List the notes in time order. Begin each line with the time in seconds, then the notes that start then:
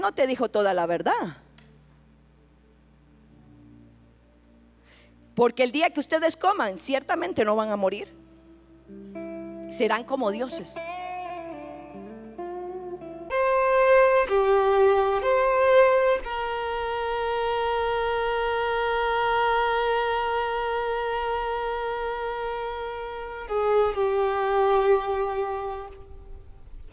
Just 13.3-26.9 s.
13.30 C5
14.28 G4
15.22 C5
16.23 A#4
23.47 G#4
23.94 G4